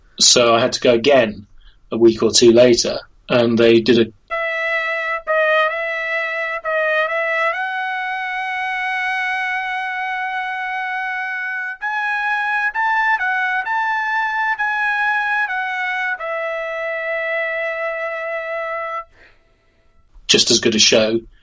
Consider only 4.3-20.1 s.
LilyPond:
\new Staff \with { instrumentName = "trumpet" } { \time 4/4 \tempo 4 = 130 e''2 dis''4 e''4~ | e''4 dis''4 e''4 fis''4~ | fis''1~ | fis''1~ |
fis''16 gis''2 a''4 fis''8.~ | fis''16 a''2 gis''4.~ gis''16~ | gis''16 fis''4. e''2~ e''16~ | e''1 | }